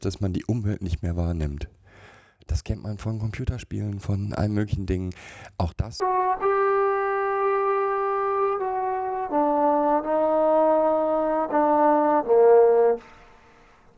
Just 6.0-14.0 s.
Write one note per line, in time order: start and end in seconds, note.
6.00 6.37 F#4
6.41 8.59 G4
8.59 9.30 F#4
9.30 10.03 D4
10.03 11.49 D#4
11.51 12.24 D4
12.24 12.97 A#3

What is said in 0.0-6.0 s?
dass man die Umwelt nicht mehr wahrnimmt. Das kennt man von Computerspielen, von allen möglichen Dingen. Auch das